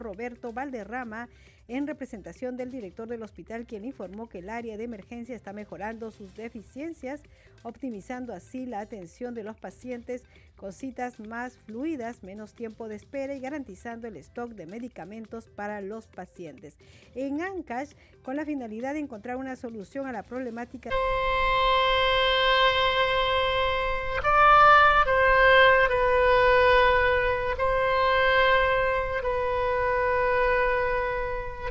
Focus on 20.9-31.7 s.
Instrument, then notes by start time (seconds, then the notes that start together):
oboe
20.90 C5
24.23 D5
25.06 C5
25.88 B4
27.57 C5
29.22 B4